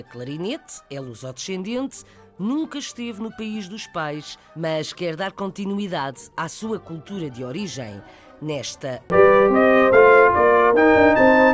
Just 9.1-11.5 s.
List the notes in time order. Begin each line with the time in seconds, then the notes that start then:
9.10 G3 G4 B4 D5
9.48 C4 C5 D#5
9.91 A3 F4 F5
10.34 A#3 A#4 D5
10.73 D#4 G5
10.95 D4
11.15 C4 C5 A5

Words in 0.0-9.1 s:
clarinete, é luso-descendente, nunca esteve no país dos pais, mas quer dar continuidade à sua cultura de origem. Nesta